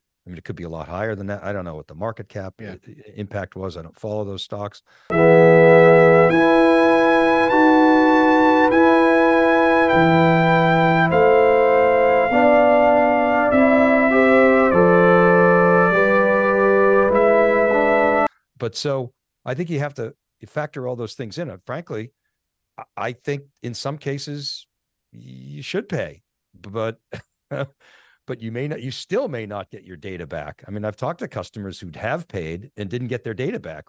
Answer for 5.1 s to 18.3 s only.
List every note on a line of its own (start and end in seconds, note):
5.10 6.29 E3
5.10 6.34 B3
5.10 6.30 G#4
5.10 6.30 E5
6.29 7.48 E4
6.29 7.51 E4
6.29 11.09 B4
6.29 7.49 G#5
7.48 8.68 D#4
7.48 8.71 F#4
7.48 8.69 A5
8.70 9.91 E4
8.70 12.31 E4
8.70 9.89 G#5
9.89 11.10 E3
9.89 11.09 G5
11.09 12.30 A3
11.09 12.29 C5
11.09 13.51 F5
12.30 13.50 B3
12.30 13.53 D4
12.30 14.12 D5
13.51 14.71 C4
13.51 14.10 E4
13.51 14.71 E5
14.10 14.70 G4
14.10 15.93 C5
14.71 15.91 F3
14.71 15.92 A4
14.71 17.11 D5
15.91 17.09 G3
15.91 17.09 G4
15.91 18.27 B4
17.09 18.27 G#3
17.09 17.69 E4
17.09 18.27 E5
17.72 18.27 D4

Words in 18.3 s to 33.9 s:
but so I think you have to factor all those things in. And frankly, I- think in some cases you should pay, but but you may not. You still may not get your data back. I mean, I've talked to customers who'd have paid and didn't get their data back,